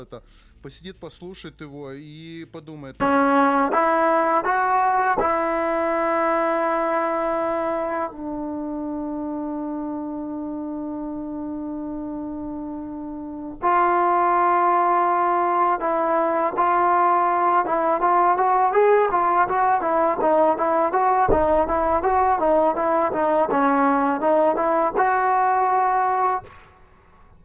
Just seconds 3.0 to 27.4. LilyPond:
\new Staff \with { instrumentName = "trombone" } { \time 4/4 \tempo 4 = 82 cis'4 e'4 fis'4 e'4~ | e'2. d'4~ | d'1~ | d'2~ d'8 f'4.~ |
f'4. e'4 f'4. | e'8 f'8 fis'8 gis'8 f'8 fis'8 e'8 dis'8 | e'8 fis'8 dis'8 e'8 fis'8 dis'8 e'8 dis'8 | cis'4 dis'8 e'8 fis'2 | }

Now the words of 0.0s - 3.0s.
это, посидит, послушает его и подумает,